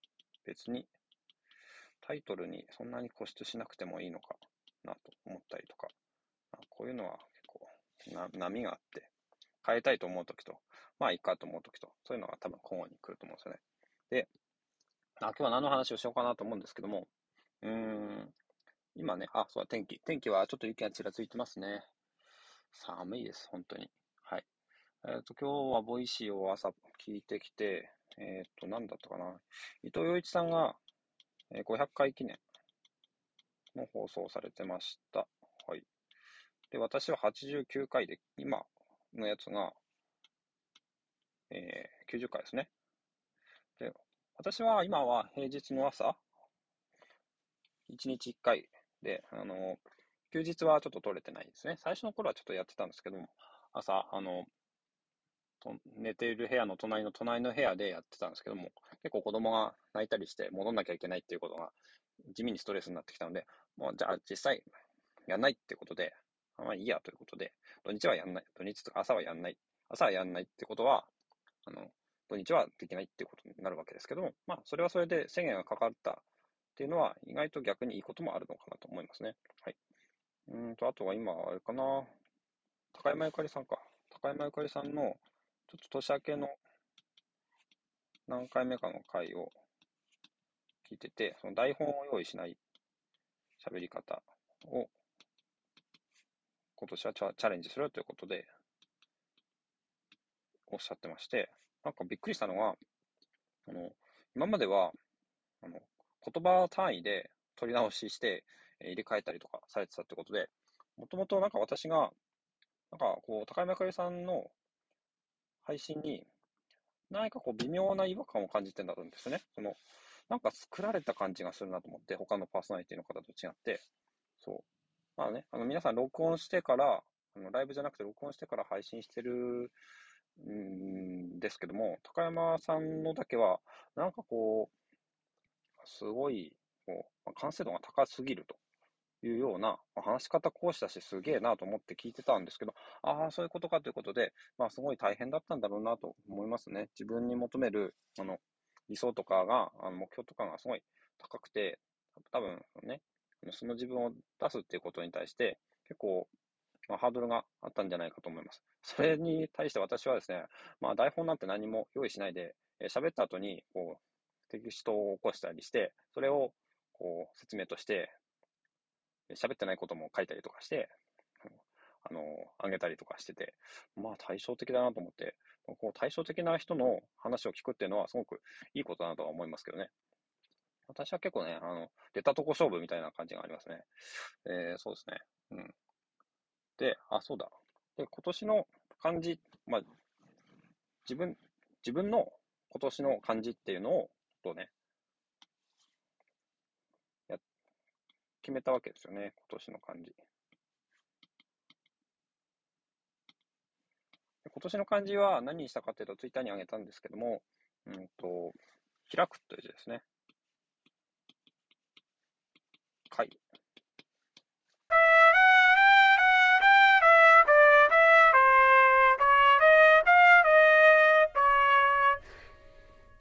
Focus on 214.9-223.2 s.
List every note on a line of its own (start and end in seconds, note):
214.90 215.33 E5
215.33 215.76 F#5
215.76 216.17 G5
216.17 216.60 F#5
216.60 217.01 G5
217.01 217.44 E5
217.47 217.89 D5
217.90 218.33 E5
218.33 219.18 C5
219.19 219.59 C#5
219.59 220.02 D#5
220.05 220.44 F5
220.44 221.29 D#5
221.35 222.20 C#5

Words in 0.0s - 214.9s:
別にタイトルにそんなに固執しなくてもいいのかなと思ったりとか、まあこういうのは結構波があって、変えたいと思うときと、まあいいかと思うときと、そういうのが多分交互に来ると思うんですよね。で、あ今日は何の話をしようかなと思うんですけども、うーん、今ね、あ、そうだ、天気。天気はちょっと雪がちらついてますね。寒いです、本当に。えっ、と、今日は Voicy を朝 聞いてきて、えっ、と、何だったかな。伊藤洋一さんが、えー500回記念 の放送されてました。はい。で、私は89回で、今 のやつが、えー90回ですね。で、私は今は平日の朝、1日1回 で、あの、休日はちょっと取れてないですね。最初の頃はちょっとやってたんですけども、朝、あの、と寝ている部屋の隣の隣の部屋でやってたんですけども、結構子供が泣いたりして戻んなきゃいけないっていうことが地味にストレスになってきたので、もうじゃあ実際やんないってことで、まあいいやということで、土日はやんない。土日とか朝はやんない。朝はやんないってことは、あの、土日はできないっていうことになるわけですけども、まあそれはそれで制限がかかったっていうのは意外と逆にいいこともあるのかなと思いますね。はい。うんと、あとは今、あれかな。高山ゆかりさんか。高山ゆかりさんの、ちょっと年明けの何回目かの回を聞いてて、その台本を用意しない喋り方を今年はチャチャレンジするということでおっしゃってまして、なんかびっくりしたのは、あの、今までは、あの、言葉単位で取り直しして、えー入れ替えたりとかされてたってことで、もともとなんか私が、なんかこう、高山かりさんの配信に、何かこう微妙な違和感を感じてたんですね。その、なんか作られた感じがするなと思って、他のパーソナリティの方と違って、そう。まあね、あの皆さん録音してから、あのライブじゃなくて録音してから配信してるんですけども、高山さんのだけは、なんかこう、すごい、こう、完成度が高すぎるというような、話し方講師だしすげえなと思って聞いてたんですけど、ああ、そういうことかということで、まあすごい大変だったんだろうなと思いますね。自分に求める、あの、理想とかが、あの目標とかがすごい高くて、多分ね、その自分を出すっていうことに対して、結構、まあ、ハードルがあったんじゃないかと思います。それに対して私はですね、まあ台本なんて何も用意しないで、えー喋った後に、こう、テキストを起こしたりして、それを、こう、説明として、喋ってないことも書いたりとかして、あの、あげたりとかしてて、まあ対照的だなと思って、こう対照的な人の話を聞くっていうのはすごくいいことだなとは思いますけどね。私は結構ね、あの、出たとこ勝負みたいな感じがありますね。えー、そうですね。うん。で、あ、そうだ。で、今年の漢字、まあ、自分、自分の今年の漢字っていうのを、とね、決めたわけですよね。今年の漢字。今年の漢字は何にしたかっていうと、ツイッターに上げたんですけども、うんと、開くという字ですね。開。